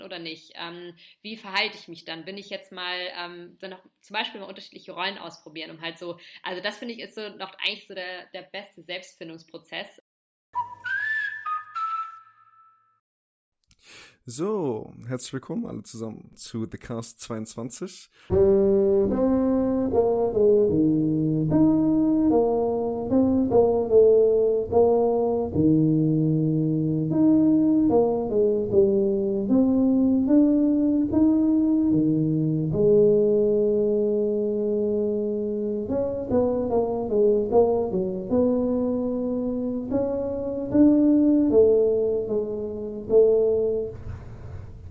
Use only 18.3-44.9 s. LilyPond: \new Staff \with { instrumentName = "tuba" } { \time 4/4 \tempo 4 = 75 g4 c'4 ais8 gis8 dis4 | dis'4 ais4 c'8 ais8 a4 | ais4 dis2 dis'4 | ais8 gis8 g4 c'4 d'4 |
dis'4 dis4 gis2~ | gis2 cis'8 b8 ais8 gis8 | ais8 fis8 b2 cis'4 | d'4 a4 gis4 a4 | }